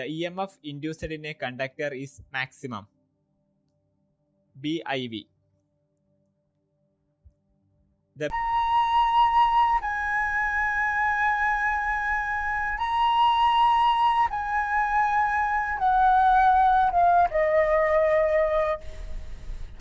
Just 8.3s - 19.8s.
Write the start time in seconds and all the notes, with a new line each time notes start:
8.30 A#5
9.81 G#5
12.78 A#5
14.30 G#5
15.78 F#5
16.91 F5
17.30 D#5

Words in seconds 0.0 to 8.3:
EMF induced in a conductor is maximum? BIV. The